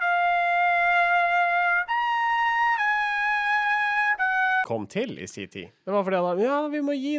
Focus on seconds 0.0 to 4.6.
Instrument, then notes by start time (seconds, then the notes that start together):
trumpet
0.00 F5
1.87 A#5
2.77 G#5
4.18 F#5